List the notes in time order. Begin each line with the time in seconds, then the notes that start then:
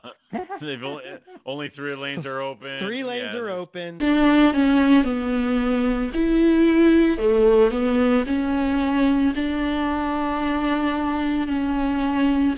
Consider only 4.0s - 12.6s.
4.00 D4
4.53 C#4
5.03 B3
6.14 E4
7.18 A3
7.70 B3
8.26 C#4
9.35 D4
11.47 C#4